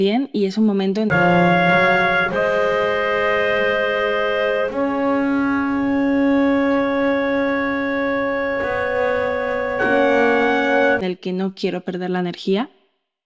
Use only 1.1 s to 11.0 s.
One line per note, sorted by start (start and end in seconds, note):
1.10 1.70 F3
1.10 9.81 G#4
1.10 2.30 C#5
1.10 2.30 F5
1.70 2.30 F#3
2.30 4.70 G#3
2.30 4.70 C5
2.30 4.69 D#5
4.69 8.60 C#4
4.69 11.01 C#5
4.69 9.78 F5
8.61 9.81 B3
9.78 11.01 A#3
9.78 11.01 C#4
9.78 10.98 F#5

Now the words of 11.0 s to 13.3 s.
el que no quiero perder la energía.